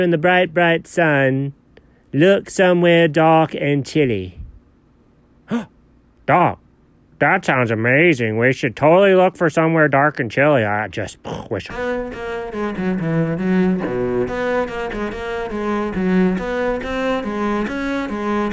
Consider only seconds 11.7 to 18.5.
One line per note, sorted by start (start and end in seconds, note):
11.70 12.11 B3
12.13 12.53 A#3
12.53 12.74 G#3
12.77 12.99 F#3
12.99 13.37 E3
13.37 13.80 F#3
13.86 14.28 B2
14.28 14.68 B3
14.68 14.89 A#3
14.93 15.12 G#3
15.12 15.50 A#3
15.50 15.92 G#3
15.95 16.37 F#3
16.38 16.80 B3
16.83 17.23 C4
17.23 17.66 G#3
17.67 18.09 C#4
18.09 18.51 G#3